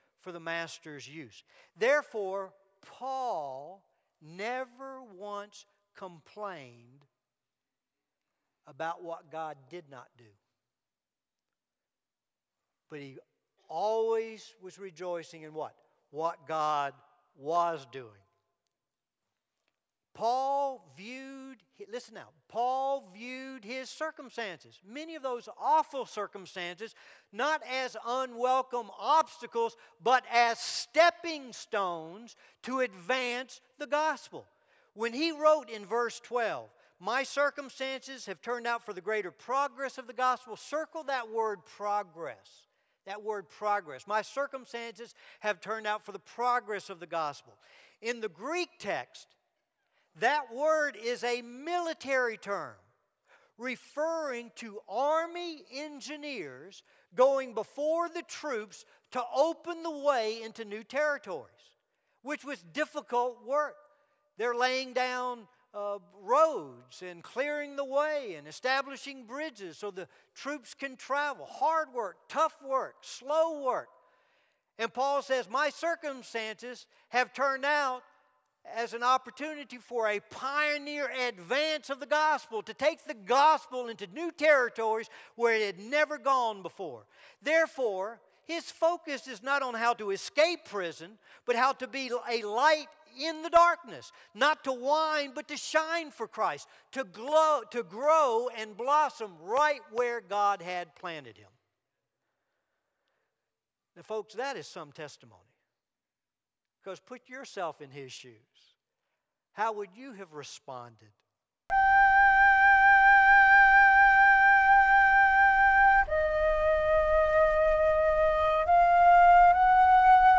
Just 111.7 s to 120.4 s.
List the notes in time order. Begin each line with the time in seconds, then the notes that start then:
111.70 G5
116.07 D#5
118.66 F5
119.53 F#5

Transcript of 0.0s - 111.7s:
for the master's use. Therefore, Paul never once complained about what God did not do. But he always was rejoicing in what? What God was doing. Paul viewed, listen now, Paul viewed his circumstances, many of those awful circumstances, not as unwelcome obstacles, but as stepping stones to advance the gospel. When he wrote in verse 12, My circumstances have turned out for the greater progress of the gospel, circle that word progress. That word progress. My circumstances have turned out for the progress of the gospel. In the Greek text, that word is a military term referring to army engineers going before the troops to open the way into new territories, which was difficult work. They're laying down uh, roads and clearing the way and establishing bridges so the troops can travel. Hard work, tough work, slow work. And Paul says, My circumstances have turned out as an opportunity for a pioneer advance of the gospel, to take the gospel into new territories where it had never gone before. Therefore, his focus is not on how to escape prison, but how to be a light in the darkness, not to whine, but to shine for Christ, to glow, to grow and blossom right where God had planted him. Now, folks, that is some testimony. Because put yourself in his shoes. How would you have responded